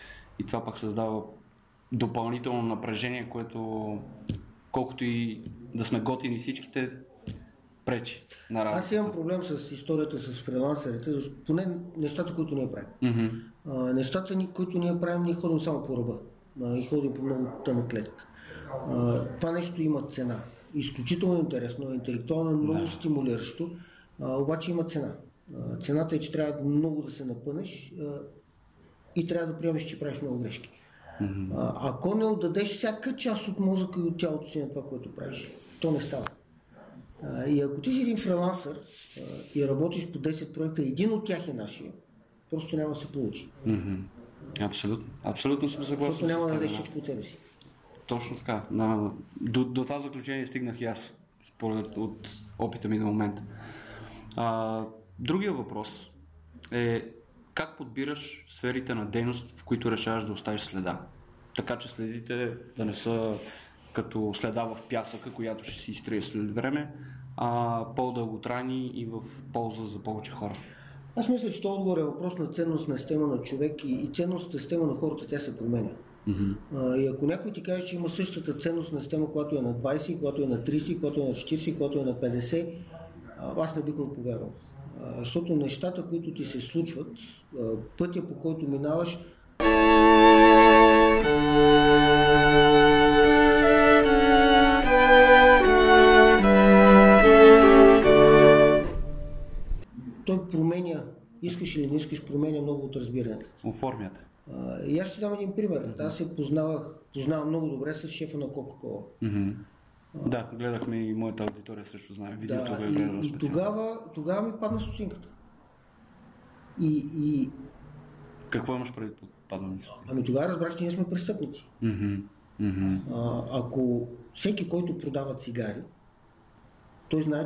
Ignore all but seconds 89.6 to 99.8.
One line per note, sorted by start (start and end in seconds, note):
89.60 91.23 A3
89.60 91.20 E4
89.60 91.20 C#5
89.60 91.23 A5
91.20 93.23 D3
91.20 97.20 D4
91.20 94.82 A4
91.20 93.62 F#5
93.24 94.04 D4
93.62 94.02 E5
94.04 94.83 C#4
94.04 94.84 F#5
94.83 95.63 B3
94.83 95.59 B4
94.83 95.63 G5
95.59 96.38 A3
95.59 96.39 F#4
95.59 96.42 F#5
96.38 97.18 G3
96.38 97.22 B4
96.38 98.02 E5
97.22 98.02 A3
97.22 98.02 C#4
97.22 97.61 A4
97.61 98.01 G4
98.02 98.84 D3
98.02 98.82 A3
98.02 98.82 F#4
98.02 98.84 D5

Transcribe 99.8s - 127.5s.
той променя, искаш или не искаш, променя много от разбирането. Оформяте. А, и аз ще дам един пример. Аз се познавах, познавам много добре с шефа на Кока-Кола. Mm-hmm. Да, гледахме и моята аудитория също знае. Видеото Да, бе гледано и, и специално. тогава, тогава ми падна стотинката. И, и Какво имаш преди под падането? ами тогава разбрах, че ние сме престъпници. Мгм. Мгм. А, ако всеки, който продава цигари, той знае,